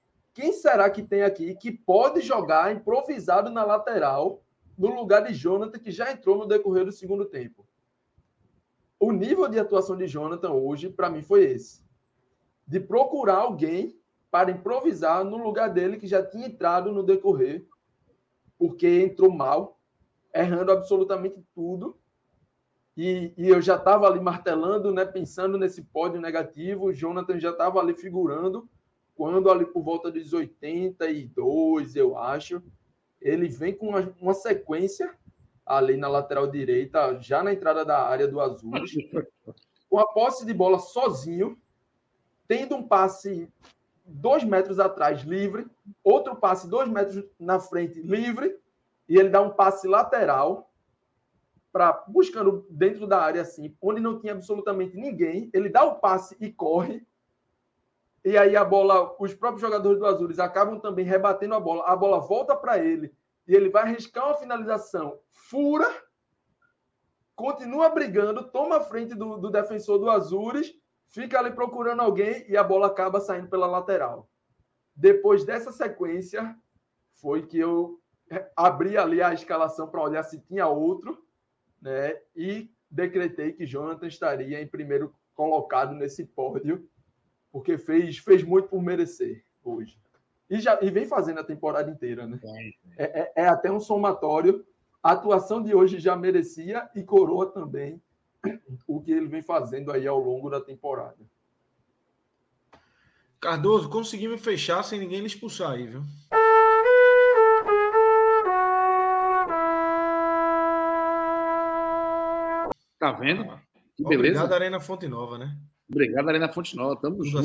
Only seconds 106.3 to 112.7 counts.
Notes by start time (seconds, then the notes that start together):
106.32 A4
106.84 B4
107.34 A4
107.67 G#4
107.92 A4
108.45 F#4
109.48 E4